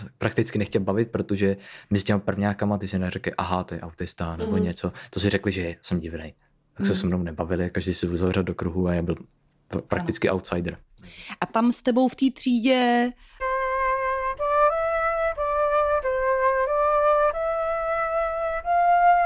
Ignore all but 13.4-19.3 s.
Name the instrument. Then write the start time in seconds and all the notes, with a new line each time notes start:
flute
13.40 C5
14.38 D5
14.69 E5
15.36 D5
16.03 C5
16.66 D5
17.32 E5
18.64 F5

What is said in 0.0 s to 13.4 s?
prakticky nechtěl bavit, protože my s těma prvňákama ty si neřekli, aha, to je autista nebo mm. něco. To si řekli, že jsem divný. Tak mm. se se mnou nebavili, každý si uzavřel do kruhu a já byl prakticky ano. outsider. A tam s tebou v té třídě uh,